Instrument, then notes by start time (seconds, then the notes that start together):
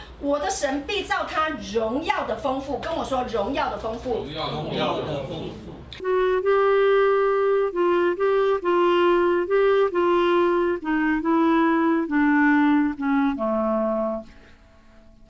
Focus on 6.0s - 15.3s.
clarinet
6.00 F#4
6.42 G4
7.72 F4
8.16 G4
8.62 F4
9.47 G4
9.91 F4
10.81 D#4
11.21 E4
12.07 D4
12.97 C#4
13.36 A3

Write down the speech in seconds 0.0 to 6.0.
：“我的神必照他荣耀的丰富，跟我说荣耀的丰富，荣耀的丰富。